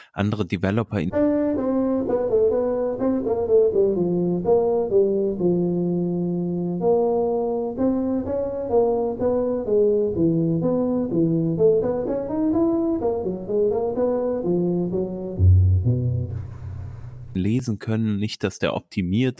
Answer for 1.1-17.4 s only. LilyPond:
\new Staff \with { instrumentName = "tuba" } { \time 4/4 \tempo 4 = 126 d'4 c'4 b8 a8 b4 | c'8 ais8 a8 g8 f4 ais4 | g4 f2. | ais2 c'4 cis'4 |
ais4 b4 gis4 e4 | b4 e4 a8 b8 cis'8 dis'8 | e'4 ais8 fis8 gis8 ais8 b4 | f4 fis4 fis,4 b,4 | }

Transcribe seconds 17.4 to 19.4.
lesen können, nicht, dass der optimiert